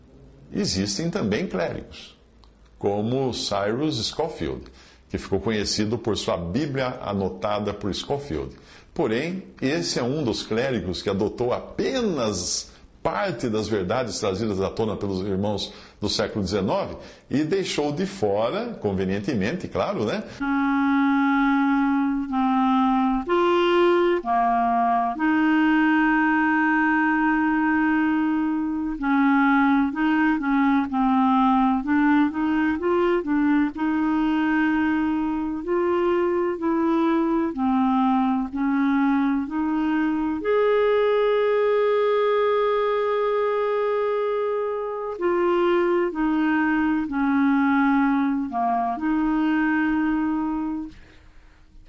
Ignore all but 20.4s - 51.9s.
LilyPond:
\new Staff \with { instrumentName = "clarinet" } { \time 4/4 \tempo 4 = 63 cis'2 c'4 f'4 | ais4 dis'2.~ | dis'4 cis'4 dis'8 cis'8 c'4 | d'8 dis'8 f'8 d'8 dis'2 |
f'4 e'4 c'4 cis'4 | dis'4 gis'2.~ | gis'2 f'4 dis'4 | cis'4. ais8 dis'2 | }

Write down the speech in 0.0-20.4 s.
existem também clérigos, como Cyrus Scofield que ficou conhecido por sua Bíblia anotada por Scofield. Porém, esse é um dos clérigos que adotou apenas parte das verdades trazidas à tona pelos irmãos do século XIX e deixou de fora, convenientemente, claro, né,